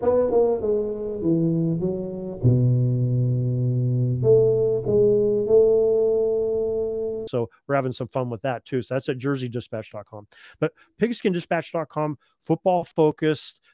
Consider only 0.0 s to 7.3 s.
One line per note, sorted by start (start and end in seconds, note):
0.02 0.30 B3
0.30 0.61 A#3
0.61 1.21 G#3
1.21 1.79 E3
1.79 2.40 F#3
2.43 4.22 B2
4.22 4.83 A3
4.86 5.46 G#3
5.46 7.27 A3